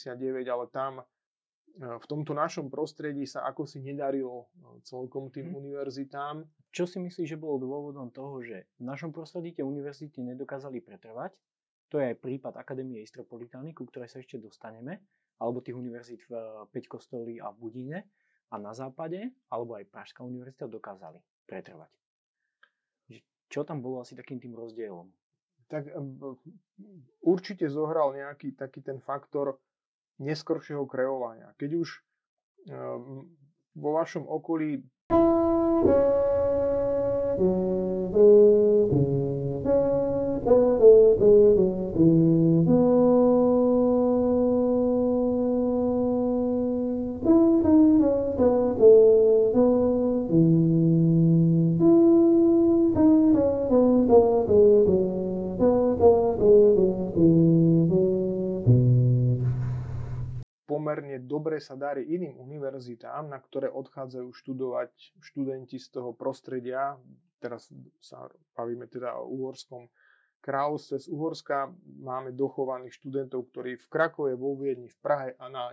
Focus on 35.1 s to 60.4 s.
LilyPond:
\new Staff \with { instrumentName = "tuba" } { \time 4/4 \tempo 4 = 79 e'4 cis'2 fis4 | gis4 cis4 cis'4 b8 a8 | gis8 fis8 e4 b2~ | b1 |
e'8 dis'8 cis'8 b8 a4 b4 | e2 e'4. dis'8 | cis'8 b8 ais8 gis8 fis4 b8 ais8 | gis8 fis8 e4 fis4 b,4 | }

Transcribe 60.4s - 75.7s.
pomerne dobre sa darí iným univerzitám, na ktoré odchádzajú študovať študenti z toho prostredia, teraz sa bavíme teda o uhorskom kráľovstve z Uhorska, máme dochovaných študentov, ktorí v Krakove, vo Viedni, v Prahe a na